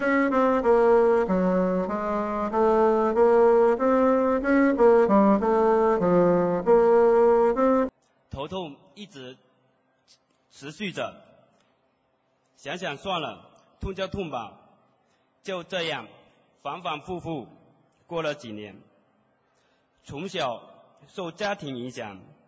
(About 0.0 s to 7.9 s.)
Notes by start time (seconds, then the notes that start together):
0.00 C#4
0.30 C4
0.62 A#3
1.27 F#3
1.87 G#3
2.51 A3
3.14 A#3
3.78 C4
4.42 C#4
4.77 A#3
5.07 G3
5.40 A3
5.99 F3
6.65 A#3
7.54 C4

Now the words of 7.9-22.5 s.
头痛一直持续着。想想算了，痛就痛吧，就这样反反复复。过了几年，从小受家庭影响，